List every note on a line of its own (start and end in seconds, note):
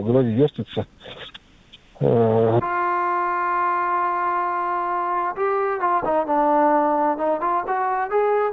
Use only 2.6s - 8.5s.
2.61 5.35 F4
5.35 5.80 G4
5.80 6.03 F4
6.04 6.26 D#4
6.26 7.17 D4
7.17 7.40 D#4
7.40 7.63 F4
7.67 8.10 F#4
8.10 8.52 G#4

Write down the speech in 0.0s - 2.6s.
в голове вертится. Э,